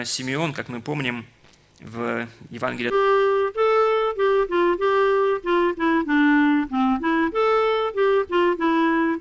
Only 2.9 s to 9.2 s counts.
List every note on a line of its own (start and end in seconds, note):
2.90 3.53 G4
3.55 4.16 A4
4.16 4.47 G4
4.48 4.78 F4
4.78 5.41 G4
5.43 5.74 F4
5.76 6.05 E4
6.05 6.68 D4
6.69 7.00 C4
7.00 7.31 E4
7.32 7.94 A4
7.94 8.25 G4
8.29 8.57 F4
8.57 9.20 E4